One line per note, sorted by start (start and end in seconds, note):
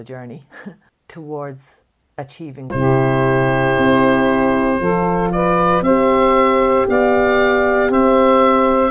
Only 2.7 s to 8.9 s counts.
2.70 3.77 C3
2.70 4.79 E4
2.70 4.80 G4
2.70 5.29 C5
3.77 4.80 C4
4.80 5.81 F3
4.80 5.84 F4
4.80 5.32 A4
5.32 5.84 B4
5.32 5.83 D5
5.81 6.85 C4
5.81 8.91 G4
5.81 6.87 C5
5.81 6.86 E5
6.88 7.89 B3
6.88 7.89 D5
6.88 7.92 F5
7.89 8.91 C4
7.89 8.91 C5
7.89 8.91 E5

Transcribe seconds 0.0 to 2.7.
a journey towards achieving